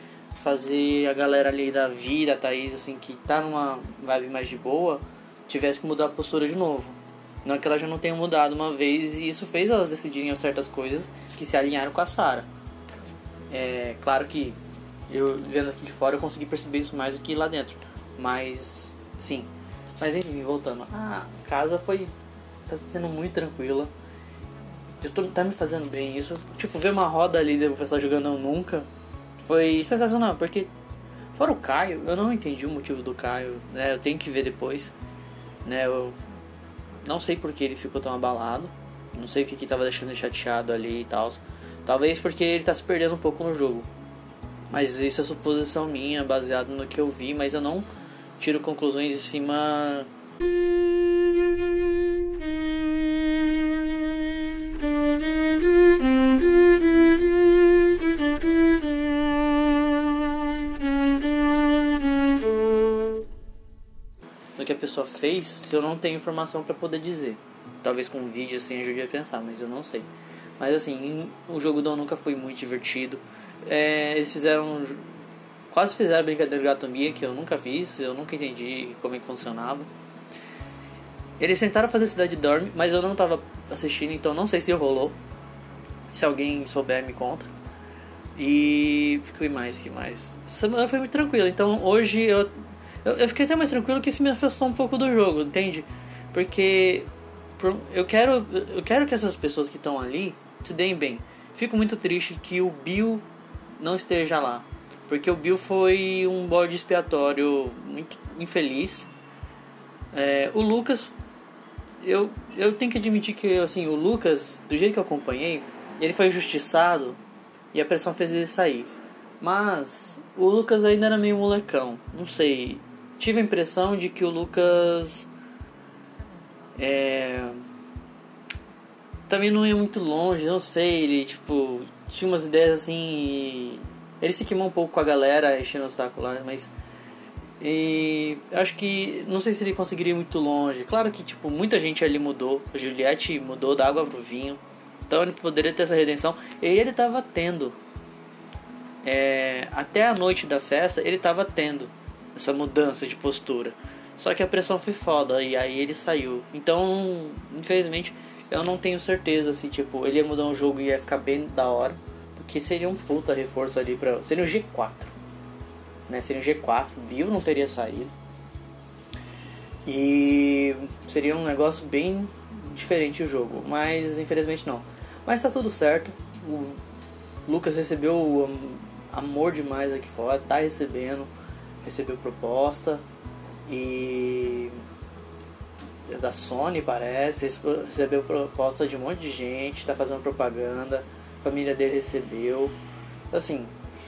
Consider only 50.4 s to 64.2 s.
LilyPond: \new Staff \with { instrumentName = "viola" } { \time 4/4 \tempo 4 = 150 f'1~ | f'4 dis'2.~ | dis'2. d'4 | dis'4 f'4 c'4 f'4 |
e'4 f'2 e'8 d'8 | e'4 d'2.~ | d'2 cis'4 d'4~ | d'4 cis'4 a2 | }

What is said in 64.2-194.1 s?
do que a pessoa fez se eu não tenho informação para poder dizer. Talvez com um vídeo assim ajude a pensar, mas eu não sei. Mas assim, o jogo do nunca foi muito divertido. É, eles fizeram. Quase fizeram brincadeira de gatomia que eu nunca fiz, eu nunca entendi como é que funcionava. Eles tentaram fazer Cidade Dorme, mas eu não estava assistindo, então não sei se rolou. Se alguém souber, me conta. E que mais, que mais? Semana foi muito tranquila, então hoje eu, eu, eu, fiquei até mais tranquilo que isso me afastou um pouco do jogo, entende? Porque eu quero, eu quero que essas pessoas que estão ali se deem bem. Fico muito triste que o Bill não esteja lá, porque o Bill foi um bode expiatório muito infeliz. É, o Lucas, eu, eu tenho que admitir que assim, o Lucas, do jeito que eu acompanhei, ele foi injustiçado e a pressão fez ele sair. Mas o Lucas ainda era meio molecão, não sei. Tive a impressão de que o Lucas é, também não ia muito longe, não sei, ele tipo tinha umas ideias assim. Ele se queimou um pouco com a galera, enchendo o saco lá, mas e acho que não sei se ele conseguiria ir muito longe. Claro que tipo muita gente ali mudou. A Juliette mudou da água pro vinho. Então ele poderia ter essa redenção. E ele estava tendo. É, até a noite da festa, ele estava tendo essa mudança de postura. Só que a pressão foi foda e aí ele saiu. Então, infelizmente, eu não tenho certeza se tipo ele ia mudar um jogo e ia ficar bem da hora. Porque seria um puta reforço ali para Seria um G4. Né? Seria um G4. Bill não teria saído. E seria um negócio bem diferente o jogo. Mas infelizmente não. Mas tá tudo certo. O Lucas recebeu amor demais aqui fora, tá recebendo, recebeu proposta e é da Sony parece, recebeu proposta de um monte de gente, tá fazendo propaganda, a família dele recebeu. Assim,